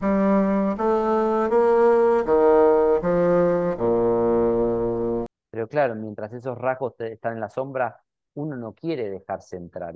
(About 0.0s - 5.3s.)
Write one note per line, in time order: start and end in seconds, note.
0.01 0.76 G3
0.77 1.49 A3
1.49 2.24 A#3
2.25 3.00 D#3
3.01 3.76 F3
3.77 5.26 A#2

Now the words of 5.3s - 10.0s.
Pero claro, mientras esos rasgos están en la sombra, uno no quiere dejarse entrar.